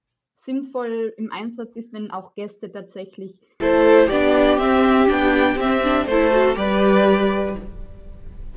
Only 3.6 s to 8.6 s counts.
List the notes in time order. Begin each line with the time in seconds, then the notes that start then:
3.60 A3 E4 A4 C5
4.07 B3 D4 G4 D5
4.57 C4 E5
5.07 B3 D4 G5
5.55 C4 E5
5.83 D4
6.05 A3 E4 A4 C5
6.30 F#4
6.55 G3 G4 B4 D5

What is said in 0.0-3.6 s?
sinnvoll im Einsatz ist, wenn auch Gäste tatsächlich